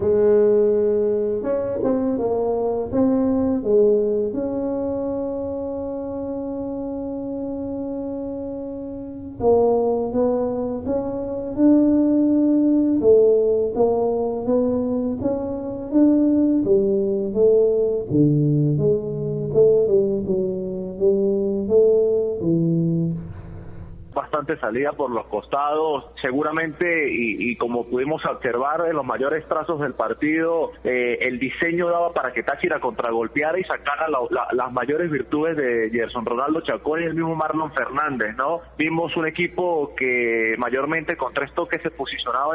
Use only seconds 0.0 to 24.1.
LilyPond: \new Staff \with { instrumentName = "tuba" } { \time 4/4 \tempo 4 = 83 gis2 cis'8 c'8 ais4 | c'4 gis4 cis'2~ | cis'1~ | cis'4 ais4 b4 cis'4 |
d'2 a4 ais4 | b4 cis'4 d'4 g4 | a4 d4 gis4 a8 g8 | fis4 g4 a4 e4 | }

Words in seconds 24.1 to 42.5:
bastante salida por los costados, seguramente, y, como pudimos observar en los mayores trazos del partido, eh, el diseño daba para que Táchira contragolpeara y sacara las mayores virtudes de Gerson Ronaldo Chacón y el mismo Marlon Fernández, ¿no? Vimos un equipo que mayormente con tres toques se posicionaba